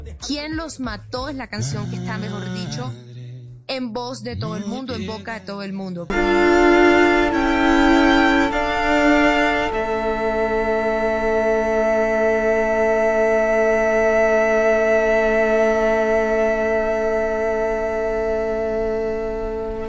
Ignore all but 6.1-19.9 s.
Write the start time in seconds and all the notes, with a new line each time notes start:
6.10 D4 F4 A4 F5
7.30 C#4 E4 G5
8.51 D4 F5
9.71 A3 C#4 E5